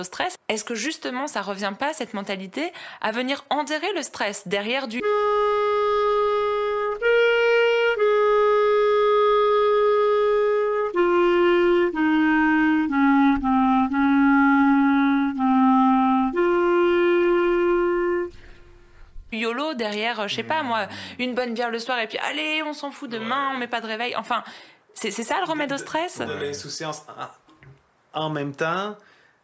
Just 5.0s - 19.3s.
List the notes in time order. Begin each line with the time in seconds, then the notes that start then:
5.00 G#4
7.01 A#4
7.96 G#4
10.93 F4
11.92 D#4
12.88 C#4
13.41 C4
13.89 C#4
15.35 C4
16.33 F4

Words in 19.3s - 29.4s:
yolo, derrière, euh, je sais pas moi, une bonne bière le soir et puis allez, on s'en fout demain, on met pas de réveil. Enfin, c'est ça le remède au stress? de l'insouciance. En, en même temps,